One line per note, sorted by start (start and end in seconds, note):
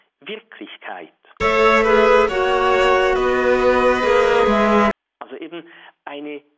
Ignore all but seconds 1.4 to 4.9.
1.40 2.29 A3
1.40 1.84 A4
1.40 1.83 C#5
1.40 2.28 E5
1.83 2.29 G#4
1.83 2.27 B4
2.28 3.16 A#3
2.28 4.02 F#4
2.28 3.15 C#5
2.28 3.15 F#5
3.15 4.03 B3
3.15 4.91 B4
3.15 4.47 D#5
4.02 4.46 A#3
4.02 4.90 G#4
4.46 4.90 G#3
4.46 4.91 E5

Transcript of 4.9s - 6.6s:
Also eben eine